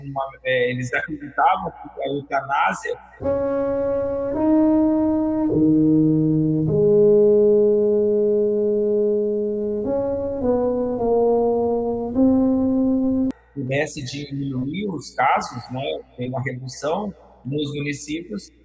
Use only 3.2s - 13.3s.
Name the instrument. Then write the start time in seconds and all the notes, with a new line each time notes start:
tuba
3.22 C#4
4.34 D#4
5.51 D#3
6.67 G#3
9.84 C#4
10.41 B3
10.98 A#3
12.14 C4